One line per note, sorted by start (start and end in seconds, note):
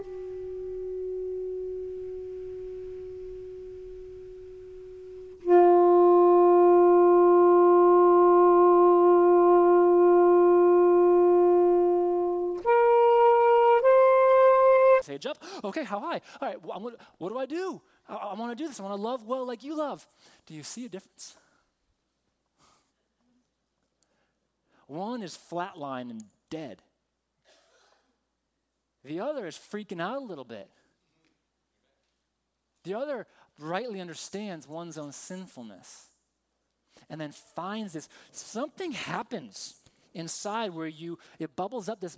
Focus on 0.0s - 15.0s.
0.00 5.40 F#4
5.41 12.61 F4
12.64 13.82 A#4
13.82 15.02 C5